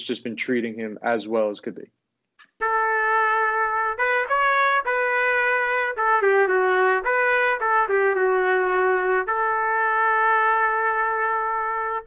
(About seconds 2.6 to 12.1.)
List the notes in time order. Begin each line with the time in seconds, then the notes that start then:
2.60 A4
3.97 B4
4.28 C#5
4.85 B4
5.96 A4
6.22 G4
6.48 F#4
7.04 B4
7.60 A4
7.88 G4
8.15 F#4
9.26 A4